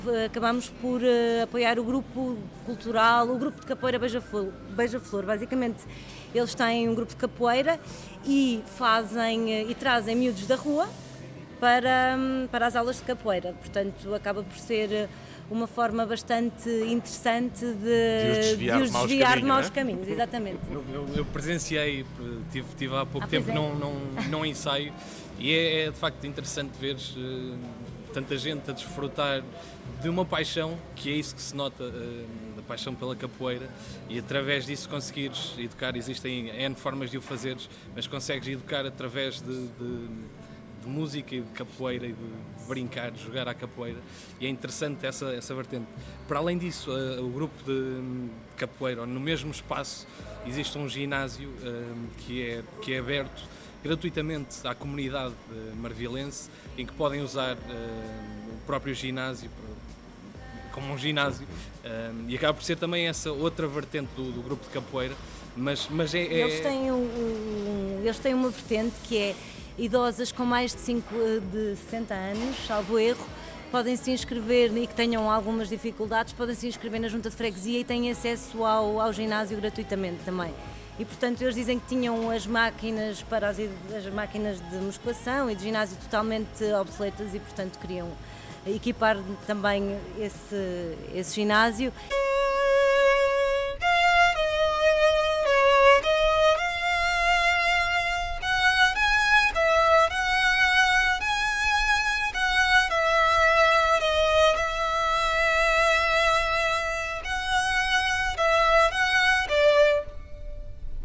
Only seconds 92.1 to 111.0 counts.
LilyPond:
\new Staff \with { instrumentName = "violin" } { \time 4/4 \tempo 4 = 107 cis''2. f''4 | dis''2 cis''4 dis''4 | f''2.~ f''16 fis''8.~ | fis''16 gis''4 e''4 fis''4.~ fis''16~ |
fis''16 gis''2 fis''4 e''8.~ | e''4~ e''16 dis''4 e''4.~ e''16~ | e''2. fis''4~ | fis''4 e''4 fis''4 d''4 | }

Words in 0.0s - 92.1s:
acabamos por uh, apoiar o grupo cultural, o grupo de capoeira Beija-Flor. Beija -Flor. Basicamente, eles têm um grupo de capoeira e fazem e trazem miúdos da rua para, para as aulas de capoeira. Portanto, acaba por ser uma forma bastante interessante de, de os desviar, de, os desviar de maus é? caminhos, exatamente. Eu, eu, eu presenciei, tive, tive há pouco ah, tempo é. num, num, num ensaio e é, é, de facto interessante ver uh, tanta gente a desfrutar de uma paixão, que é isso que se nota, uh, da paixão pela capoeira, e através disso conseguires educar, existem N formas de o fazeres, mas consegues educar através de, de de música e de capoeira e de brincar, de jogar à capoeira e é interessante essa, essa vertente. Para além disso, uh, o grupo de, de capoeira, no mesmo espaço, existe um ginásio uh, que, é, que é aberto gratuitamente à comunidade uh, marvilense em que podem usar próprio ginásio como um ginásio e acaba por ser também essa outra vertente do, do grupo de capoeira mas, mas é, é... Eles, têm um, um, eles têm uma vertente que é idosas com mais de, 5, de 60 anos, salvo erro, podem se inscrever e que tenham algumas dificuldades, podem se inscrever na junta de freguesia e têm acesso ao, ao ginásio gratuitamente também. E portanto eles dizem que tinham as máquinas para as, as máquinas de musculação e de ginásio totalmente obsoletas e portanto queriam equipar também esse, esse ginásio